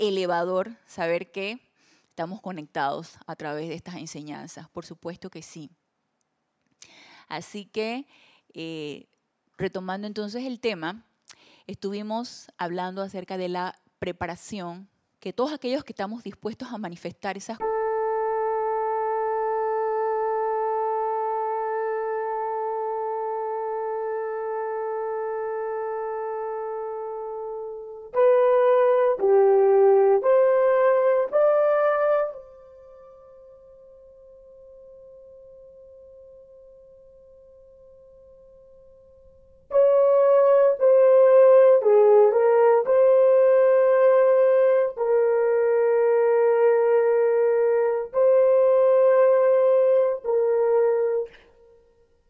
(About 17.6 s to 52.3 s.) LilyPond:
\new Staff \with { instrumentName = "horn" } { \time 4/4 \tempo 4 = 57 a'1~ | a'1~ | a'2 b'4 g'4 | c''4 d''4 c''2~ |
c''1~ | c''4 cis''4 c''4 gis'8 ais'8 | c''2 ais'2~ | ais'4 c''2 ais'4 | }